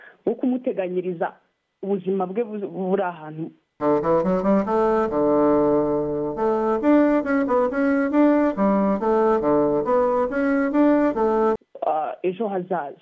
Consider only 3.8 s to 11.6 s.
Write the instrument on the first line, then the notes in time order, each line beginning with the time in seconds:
bassoon
3.80 D3
4.02 E3
4.23 F#3
4.42 G3
4.65 A3
5.09 D3
6.35 A3
6.81 D4
7.23 C#4
7.47 B3
7.70 C#4
8.10 D4
8.56 G3
8.99 A3
9.40 D3
9.84 B3
10.30 C#4
10.71 D4
11.14 A3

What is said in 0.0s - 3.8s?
wo kumuteganyiriza ubuzima bwe bu- buri ahantu